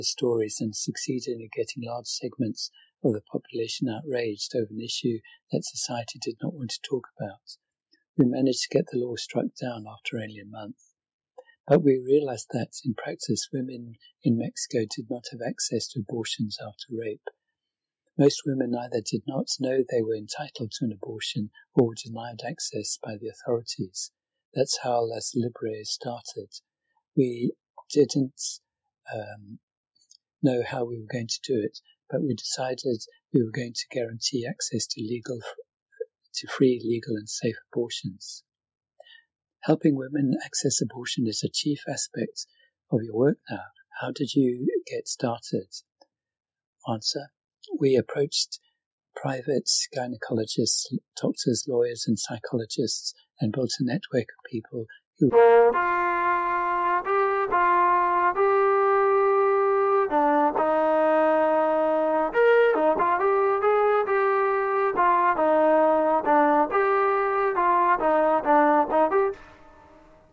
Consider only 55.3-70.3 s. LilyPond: \new Staff \with { instrumentName = "trombone" } { \time 4/4 \tempo 4 = 137 ais4 f'2. | g'4 f'2 g'4~ | g'2. d'4 | dis'1 |
ais'4 dis'8 f'8 g'4 gis'4 | g'2 f'4 dis'4~ | dis'4 d'4 g'2 | f'4 dis'4 d'4 dis'8 g'8 | }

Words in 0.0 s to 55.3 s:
stories and succeeded in getting large segments of the population outraged over an issue that society did not want to talk about. We managed to get the law struck down after only a month. But we realized that, in practice, women in Mexico did not have access to abortions after rape. Most women either did not know they were entitled to an abortion or were denied access by the authorities. That's how Las Libres started. We didn't um, know how we were going to do it, but we decided we were going to guarantee access to legal, to free, legal, and safe abortions. Helping women access abortion is a chief aspect of your work now. How did you get started? Answer. We approached private gynecologists, doctors, lawyers, and psychologists and built a network of people who